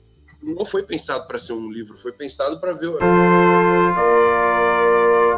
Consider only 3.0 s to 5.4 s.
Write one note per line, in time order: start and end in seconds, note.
3.00 3.95 F3
3.00 5.38 F4
3.00 3.95 A4
3.00 3.95 C5
3.95 5.38 A#3
3.95 5.38 A#4
3.95 5.38 D5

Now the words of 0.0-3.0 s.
não foi pensado para ser um livro, foi pensado para ver.